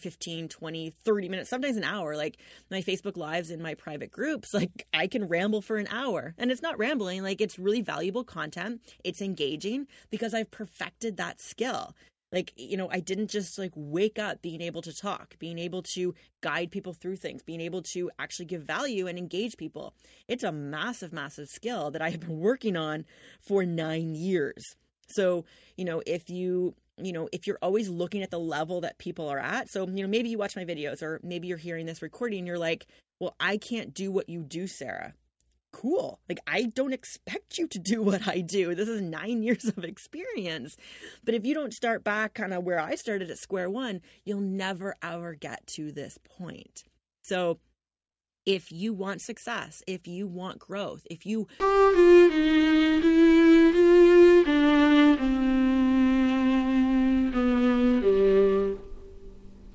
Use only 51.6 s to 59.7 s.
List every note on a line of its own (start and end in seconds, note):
51.60 51.94 G4
51.94 52.29 F4
52.29 53.01 D#4
53.02 53.73 E4
53.73 54.44 F4
54.45 55.16 D4
55.17 57.32 C4
57.33 58.02 B3
58.02 58.73 G3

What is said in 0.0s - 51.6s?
15, 20, 30 minutes, sometimes an hour. Like my Facebook lives in my private groups, like I can ramble for an hour. And it's not rambling, like it's really valuable content. It's engaging because I've perfected that skill. Like, you know, I didn't just like wake up being able to talk, being able to guide people through things, being able to actually give value and engage people. It's a massive, massive skill that I have been working on for nine years. So, you know, if you you know, if you're always looking at the level that people are at. So, you know, maybe you watch my videos or maybe you're hearing this recording you're like, well, I can't do what you do, Sarah. Cool. Like, I don't expect you to do what I do. This is nine years of experience. But if you don't start back kind of where I started at square one, you'll never ever get to this point. So, if you want success, if you want growth, if you